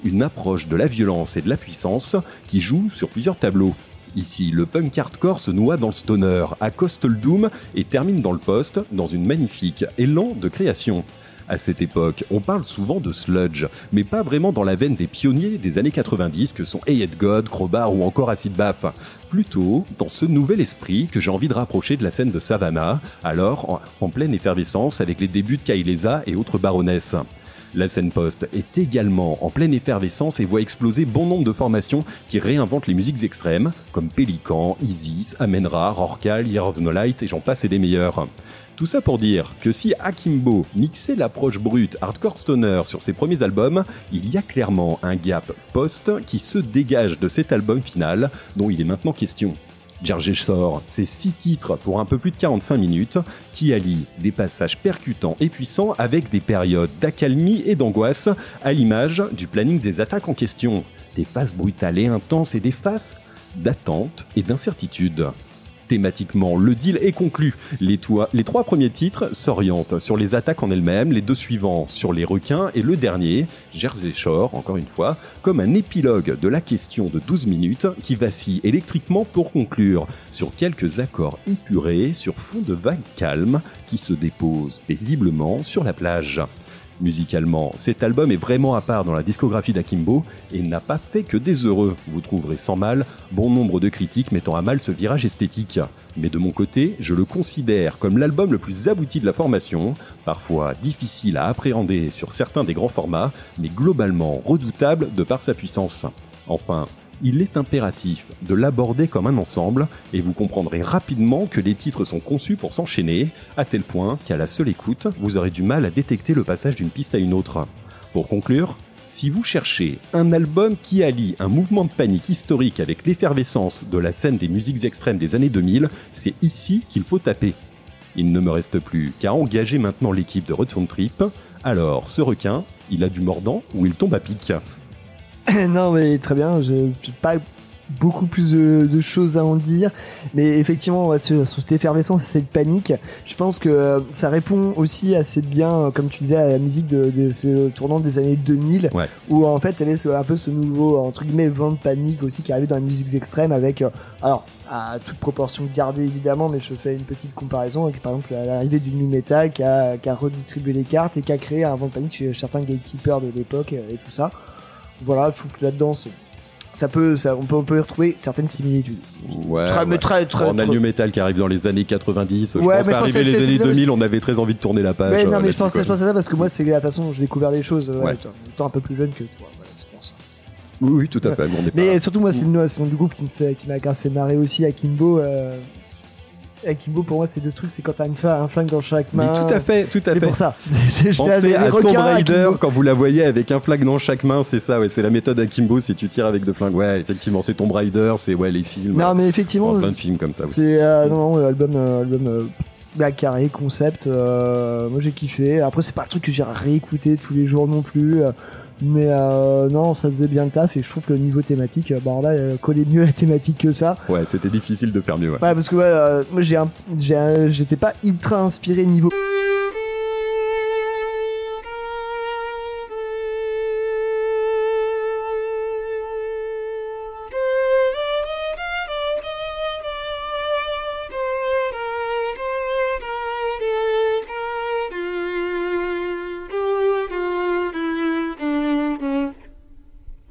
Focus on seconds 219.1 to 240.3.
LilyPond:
\new Staff \with { instrumentName = "violin" } { \time 4/4 \tempo 4 = 95 g'4 a'2. | ais'2 a'2~ | a'1~ | a'4 c''4 d''8 dis''8 f''8 d''8 |
dis''4 d''2 c''4 | ais'4 c''4 ais'4 a'4 | ais'4 f'2~ f'8 g'8~ | g'8 f'4 e'4 d'4 cis'8 | }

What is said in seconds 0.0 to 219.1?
une approche de la violence et de la puissance qui joue sur plusieurs tableaux. Ici, le punk hardcore se noie dans le stoner, accoste le doom et termine dans le post dans une magnifique élan de création. À cette époque, on parle souvent de sludge, mais pas vraiment dans la veine des pionniers des années 90 que sont Hey God, Crowbar ou encore Acid Bath. Plutôt dans ce nouvel esprit que j'ai envie de rapprocher de la scène de Savannah, alors en, en pleine effervescence avec les débuts de Kailesa et autres baronnesses. La scène post est également en pleine effervescence et voit exploser bon nombre de formations qui réinventent les musiques extrêmes, comme Pelican, Isis, Amenra, Rorcal, Year of No Light et j'en passe et des meilleurs. Tout ça pour dire que si Akimbo mixait l'approche brute hardcore stoner sur ses premiers albums, il y a clairement un gap post qui se dégage de cet album final dont il est maintenant question. Jersey Shore, c'est six titres pour un peu plus de 45 minutes qui allient des passages percutants et puissants avec des périodes d'accalmie et d'angoisse à l'image du planning des attaques en question. Des phases brutales et intenses et des phases d'attente et d'incertitude. Thématiquement, le deal est conclu. Les, trois premiers titres s'orientent sur les attaques en elles-mêmes, les deux suivants sur les requins et le dernier, Jersey Shore, encore une fois, comme un épilogue de la question de 12 minutes qui vacille électriquement pour conclure sur quelques accords épurés sur fond de vagues calmes qui se déposent paisiblement sur la plage. Musicalement, cet album est vraiment à part dans la discographie d'Akimbo et n'a pas fait que des heureux. Vous trouverez sans mal bon nombre de critiques mettant à mal ce virage esthétique. Mais de mon côté, je le considère comme l'album le plus abouti de la formation, parfois difficile à appréhender sur certains des grands formats, mais globalement redoutable de par sa puissance. Enfin, il est impératif de l'aborder comme un ensemble, et vous comprendrez rapidement que les titres sont conçus pour s'enchaîner, à tel point qu'à la seule écoute, vous aurez du mal à détecter le passage d'une piste à une autre. Pour conclure, si vous cherchez un album qui allie un mouvement de panique historique avec l'effervescence de la scène des musiques extrêmes des années 2000, c'est ici qu'il faut taper. Il ne me reste plus qu'à engager maintenant l'équipe de Return Trip. Alors, ce requin, il a du mordant ou il tombe à pic? non, mais très bien. Je n'ai pas beaucoup plus de, de choses à en dire. Mais effectivement, ouais, sur, sur cette effervescence et cette panique, je pense que euh, ça répond aussi assez bien, euh, comme tu disais, à la musique de, de ce tournant des années 2000, Ouais. où en fait, elle est ce- un peu ce nouveau, entre guillemets, vent de panique aussi qui arrive dans les musiques extrêmes avec, euh, alors, à toute proportion gardée évidemment, mais je fais une petite comparaison avec par exemple l'arrivée du nu metal qui a, qui a redistribué les cartes et qui a créé un vent de panique chez certains gatekeepers de l'époque euh, et tout ça. Voilà, je trouve que là-dedans, c'est- ça peut, ça, on peut, on peut y retrouver certaines similitudes. Ouais, mais on a new metal qui arrive dans les années 90. Je Ouais, pense mais qu'arrivé les années c'est- 2000, on avait très envie de tourner la page. Ouais, euh, non, mais je pense, quoi. je pense à ça parce que moi, c'est la façon dont j'ai découvert les choses. Ouais, Ouais. étant- un peu plus jeune que toi, voilà, c'est pour ça. Oui, oui, tout à fait. bon, on est Mais pas- surtout, moi, c'est le nom du groupe qui me fait, qui m'a grave fait marrer aussi. Akimbo, euh, Akimbo, pour moi, c'est deux trucs, c'est quand t'as une fa- un flingue dans chaque Mais main. tout à fait, tout à C'est fait. pour ça. C'est- Pensez des à Tomb requins, Raider Akimbo. quand vous la voyez avec un flag dans chaque main, c'est ça, ouais, c'est la méthode Akimbo si tu tires avec deux flingues. Ouais, effectivement, c'est Tomb Raider, c'est ouais les films. Non, mais effectivement, plein de films comme ça. c'est euh, non, non, album, euh, album euh, bah, carré, concept. euh, moi, j'ai kiffé. Après, c'est pas le truc que j'ai réécouté tous les jours non plus. euh, mais euh, non, ça faisait bien le taf et je trouve que le niveau thématique, euh, bon là, euh, collait mieux la thématique que ça. Ouais, c'était difficile de faire mieux. Ouais. Ouais, parce que ouais, euh, moi j'ai un, j'ai un- j'étais pas ultra inspiré niveau